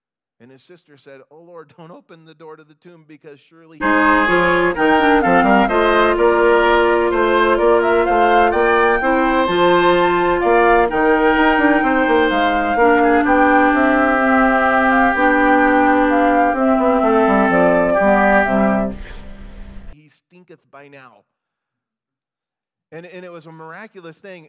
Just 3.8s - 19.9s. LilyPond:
<<
  \new Staff \with { instrumentName = "flute" } { \time 4/4 \tempo 4 = 127 c''4 cis''4 g''4 f''4 | dis''4 d''2 c''4 | d''8 e''8 f''4 g''2 | a''2 f''4 g''4~ |
g''2 f''2 | g''4 e''2~ e''8 f''8 | g''2 f''4 e''4~ | e''4 d''2 e''4 | }
  \new Staff \with { instrumentName = "oboe" } { \time 4/4 gis'2 ais'4 a'8 ais'8 | c''4 ais'2 c''4 | ais'4 c''4 d''4 c''4~ | c''2 d''4 ais'4~ |
ais'4 c''2 ais'8 gis'8 | g'1~ | g'1 | a'2 g'2 | }
  \new Staff \with { instrumentName = "clarinet" } { \time 4/4 dis'4 f'4 dis'8 d'8 c'4 | f'1~ | f'2. e'4 | f'2. dis'4~ |
dis'2. d'4~ | d'2 c'2 | d'2. c'4~ | c'2 b4 g4 | }
  \new Staff \with { instrumentName = "bassoon" } { \time 4/4 gis4 f4 dis4 f8 g8 | a4 ais2 a4 | ais4 a4 ais4 c'4 | f2 ais4 dis4 |
dis'8 d'8 c'8 ais8 gis4 ais4 | b4 c'2. | b2. c'8 b8 | a8 g8 f4 g4 c4 | }
>>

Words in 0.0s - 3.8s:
And his sister said, Oh Lord, don't open the door to the tomb because surely